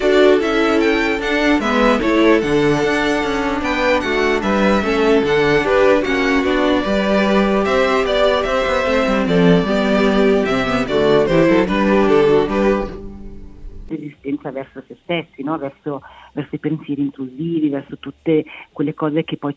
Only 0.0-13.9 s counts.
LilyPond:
<<
  \new Staff \with { instrumentName = "violin" } { \time 4/4 \tempo 4 = 149 d''4 e''4 g''4 fis''4 | e''4 cis''4 fis''2~ | fis''4 g''4 fis''4 e''4~ | e''4 fis''4 b'4 fis''4 |
d''2. e''4 | d''4 e''2 d''4~ | d''2 e''4 d''4 | c''4 b'4 a'4 b'4 | }
  \new Staff \with { instrumentName = "violin" } { \time 4/4 a'1 | b'4 a'2.~ | a'4 b'4 fis'4 b'4 | a'2 g'4 fis'4~ |
fis'4 b'2 c''4 | d''4 c''2 a'4 | g'2. fis'4 | g'8 a'8 b'8 g'4 fis'8 g'4 | }
  \new Staff \with { instrumentName = "viola" } { \time 4/4 fis'4 e'2 d'4 | b4 e'4 d'2~ | d'1 | cis'4 d'2 cis'4 |
d'4 g'2.~ | g'2 c'2 | b2 c'8 b8 a4 | e'4 d'2. | }
  \new Staff \with { instrumentName = "cello" } { \time 4/4 d'4 cis'2 d'4 | gis4 a4 d4 d'4 | cis'4 b4 a4 g4 | a4 d4 d'4 ais4 |
b4 g2 c'4 | b4 c'8 b8 a8 g8 f4 | g2 c4 d4 | e8 fis8 g4 d4 g4 | }
>>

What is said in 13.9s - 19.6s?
resistenza verso se stessi, no? verso, verso i pensieri intrusivi, verso tutte quelle cose che poi